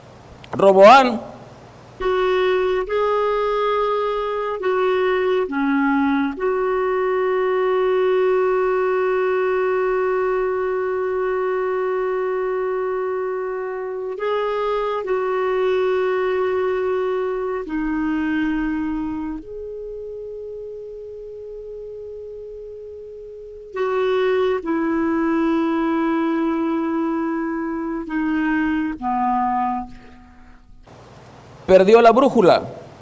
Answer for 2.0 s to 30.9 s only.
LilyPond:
\new Staff \with { instrumentName = "clarinet" } { \time 4/4 \tempo 4 = 69 fis'4 gis'2 fis'4 | cis'4 fis'2.~ | fis'1~ | fis'2 gis'4 fis'4~ |
fis'2 dis'2 | gis'1~ | gis'4 fis'4 e'2~ | e'2 dis'4 b4 | }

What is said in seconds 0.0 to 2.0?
Roboán